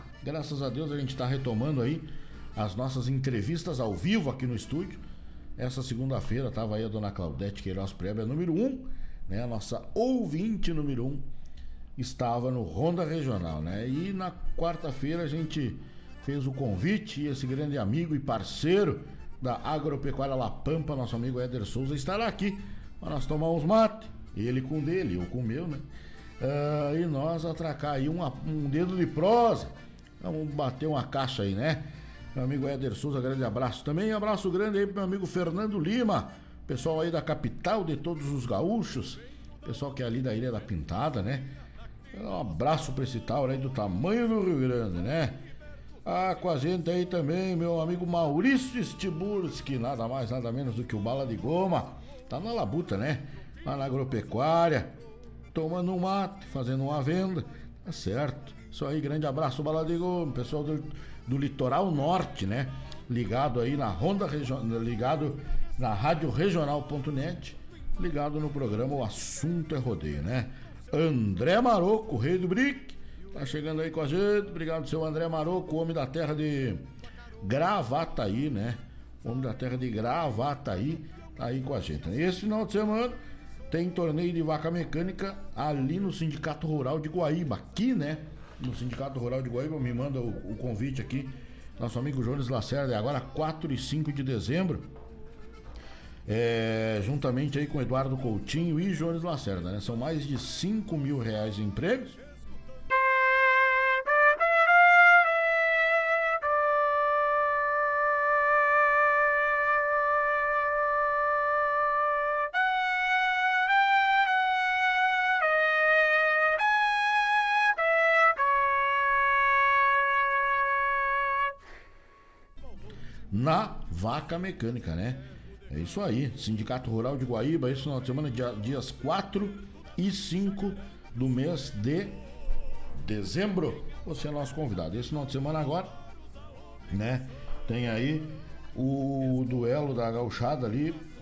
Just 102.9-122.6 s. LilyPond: \new Staff \with { instrumentName = "trumpet" } { \time 4/4 \tempo 4 = 103 c''2 d''8 e''8 f''4 | e''2 d''2~ | d''1~ | d''1~ |
d''8 fis''2 g''4 fis''8~ | fis''4. dis''2 gis''8~ | gis''4. e''4 cis''4.~ | cis''1 | }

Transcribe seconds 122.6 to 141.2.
na vaca mecânica, né? É isso aí, Sindicato Rural de Guaíba, esse final de semana, dia, dias 4 e 5 do mês de dezembro. Você é nosso convidado. Esse final de semana agora, né? Tem aí o duelo da gauchada ali,